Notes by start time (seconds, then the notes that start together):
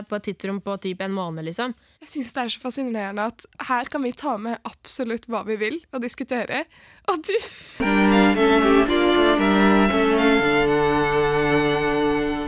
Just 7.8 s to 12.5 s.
7.80 G3 D4 A#4 G5
8.11 F5
8.35 A3 C#4 A4 E5
8.62 G4
8.86 A#3 D4 F4 D5
9.16 A3
9.37 G3 A#4 E5
9.89 A3 C#4 A4
10.17 F5
10.39 D3 D4
10.67 F#5